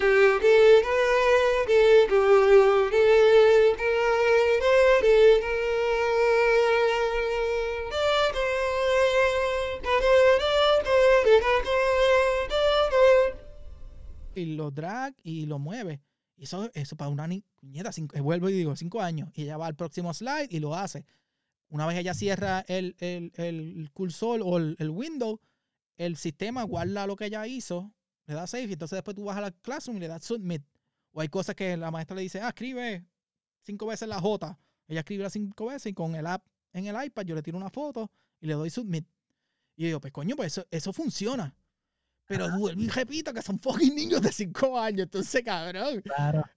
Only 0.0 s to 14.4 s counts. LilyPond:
\new Staff \with { instrumentName = "violin" } { \time 4/4 \tempo 4 = 144 g'4 a'4 b'2 | a'4 g'2 a'4~ | a'4 ais'2 c''4 | a'4 ais'2.~ |
ais'2. d''4 | c''2.~ c''8 b'8 | c''4 d''4 c''4 a'8 b'8 | c''2 d''4 c''4 | }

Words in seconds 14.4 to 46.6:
y lo drag y lo mueve. Y eso, eso para una ni- niñeta, eh, vuelvo y digo, cinco años, y ella va al próximo slide y lo hace. Una vez ella cierra el, el, el cursor o el, el window, el sistema guarda lo que ella hizo, le da save, y entonces después tú vas a la classroom y le das submit. O hay cosas que la maestra le dice, ah, escribe cinco veces la J. Ella escribe las cinco veces y con el app en el iPad yo le tiro una foto y le doy submit. Y yo digo, pues coño, pues eso, eso funciona. Pero vuelvo repito que son fucking niños de cinco años. Entonces, cabrón, Claro.